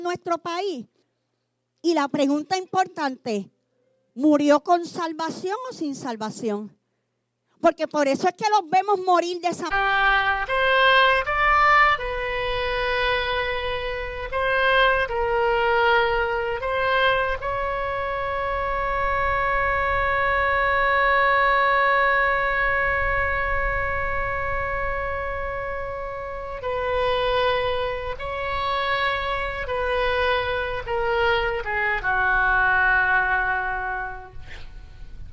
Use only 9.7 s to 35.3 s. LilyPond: \new Staff \with { instrumentName = "oboe" } { \time 4/4 \tempo 4 = 78 g'4 c''4 d''4 b'4~ | b'2 c''4 ais'4~ | ais'4 c''4 cis''2~ | cis''1~ |
cis''1~ | cis''2 b'2 | cis''2 b'4. ais'8~ | ais'8 gis'8 fis'2. | }